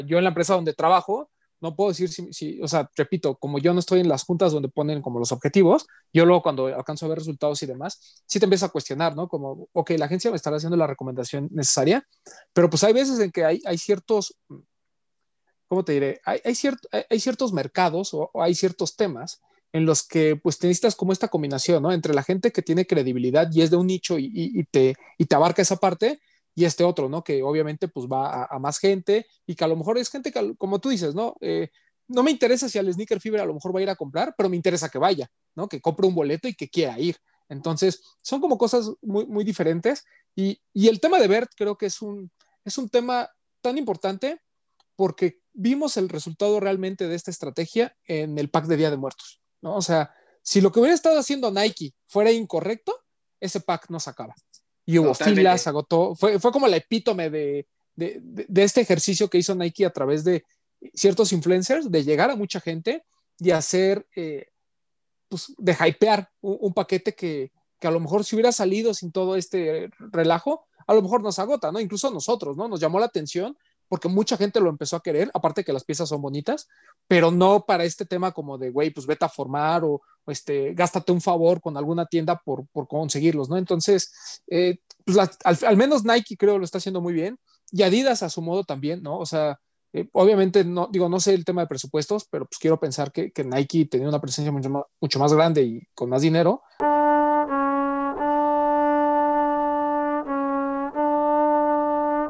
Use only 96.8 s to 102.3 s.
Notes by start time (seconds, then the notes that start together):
96.80 D4
97.46 C#4
98.18 D4
100.25 C#4
100.93 D4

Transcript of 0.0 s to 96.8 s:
yo en la empresa donde trabajo, no puedo decir si, o sea, repito, como yo no estoy en las juntas donde ponen como los objetivos, yo luego cuando alcanzo a ver resultados y demás, sí te empieza a cuestionar, ¿no? Como, ok, la agencia me estará haciendo la recomendación necesaria, pero pues hay veces en que hay, hay ciertos, ¿cómo te diré? Hay, hay, hay ciertos mercados o, hay ciertos temas en los que pues te necesitas como esta combinación, ¿no? Entre la gente que tiene credibilidad y es de un nicho y, te, y te abarca esa parte y este otro, ¿no? Que obviamente pues va a, más gente y que a lo mejor es gente que, como tú dices, ¿no? Eh, no me interesa si al Sneaker Fever a lo mejor va a ir a comprar, pero me interesa que vaya, ¿no? Que compre un boleto y que quiera ir. Entonces, son como cosas muy, muy diferentes. Y, y el tema de Bert creo que es un, es un tema tan importante porque vimos el resultado realmente de esta estrategia en el pack de Día de Muertos, ¿no? O sea, si lo que hubiera estado haciendo Nike fuera incorrecto, ese pack no se acaba y hubo filas, agotó. Fue, fue como la epítome de, de, de, este ejercicio que hizo Nike a través de ciertos influencers, de llegar a mucha gente y hacer, eh, pues, de hypear un, paquete que, que, a lo mejor si hubiera salido sin todo este relajo, a lo mejor nos agota, ¿no? Incluso a nosotros, ¿no? Nos llamó la atención porque mucha gente lo empezó a querer, aparte que las piezas son bonitas, pero no para este tema como de, güey, pues vete a formar o, este, gástate un favor con alguna tienda por, conseguirlos, ¿no? Entonces, eh, pues al, menos Nike creo lo está haciendo muy bien y Adidas a su modo también, ¿no? O sea, eh, obviamente, no, digo, no sé el tema de presupuestos, pero pues quiero pensar que, que Nike tenía una presencia mucho más, mucho más grande y con más dinero,